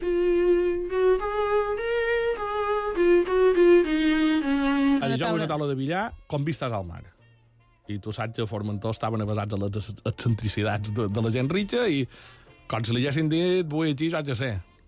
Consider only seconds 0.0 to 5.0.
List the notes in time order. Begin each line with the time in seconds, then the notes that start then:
0.02 F4
0.90 F#4
1.19 G#4
1.77 A#4
2.36 G#4
2.95 F4
3.26 F#4
3.55 F4
3.84 D#4
4.41 C#4